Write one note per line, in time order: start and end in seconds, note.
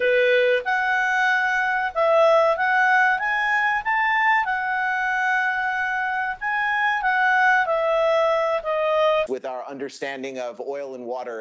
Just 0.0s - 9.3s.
0.00 0.62 B4
0.64 1.92 F#5
1.94 2.56 E5
2.56 3.18 F#5
3.18 3.82 G#5
3.84 4.44 A5
4.44 6.36 F#5
6.40 7.02 G#5
7.02 7.65 F#5
7.65 8.61 E5
8.62 9.26 D#5